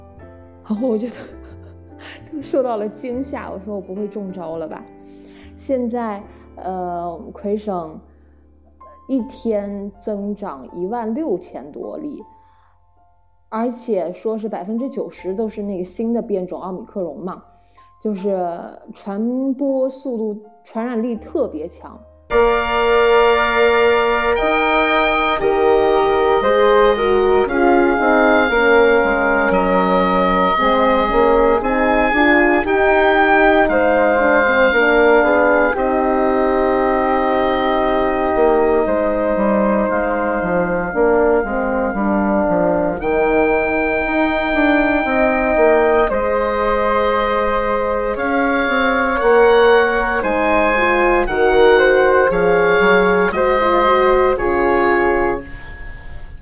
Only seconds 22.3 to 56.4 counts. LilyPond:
<<
  \new Staff \with { instrumentName = "oboe" } { \time 4/4 \tempo 4 = 58 f''2 g''4 dis''4~ | dis''4 f''2 dis''4~ | dis''4 gis''4 g''4 f''4~ | f''4 dis''2.~ |
dis''4 f''2. | g''2. dis''4~ | dis''4 f''4 fis''4 gis''4 | fis''4 f''4 dis''4 cis''4 | }
  \new Staff \with { instrumentName = "flute" } { \time 4/4 d''2 dis''4 ais'4 | c''8 ais'8 gis'4 ais'2 | gis'2 g'4 c''4 | ais'8 gis'8 g'2. |
c''2 ais'2~ | ais'2 dis''4 c''4~ | c''4 cis''2 c''4 | ais'8 c''8 cis''4 c''4 gis'4 | }
  \new Staff \with { instrumentName = "horn" } { \time 4/4 ais'2. g'4 | gis'8 fis'8 f'8 dis'8 cis'2 | c'8 cis'8 dis'8 f'8 dis'4. d'16 c'16 | d'4 dis'2.~ |
dis'2 d'8 c'8 d'4 | dis'2. gis'4~ | gis'2 ais'4 dis'8 f'8 | fis'4 gis'4 fis'16 f'16 fis'8 f'4 | }
  \new Staff \with { instrumentName = "bassoon" } { \time 4/4 ais2 dis'4 dis4 | gis4 cis'8 c'8 ais8 gis8 fis4 | gis8 ais8 c'8 d'8 dis'4 gis4 | ais8 b8 c'2~ c'8 ais8 |
gis8 g8 gis8 f8 ais8 gis8 g8 f8 | dis4 dis'8 d'8 c'8 ais8 gis4~ | gis4 cis'8 c'8 ais4 gis4 | dis4 f8 fis8 gis4 cis4 | }
>>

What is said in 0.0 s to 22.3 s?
然后我就都。受到了惊吓，我说我不会中招了吧？现在，呃，魁省一天增长一万六千多例，而且说是百分之九十都是那个新的变种奥密克戎嘛，就是传播速度、传染力特别强。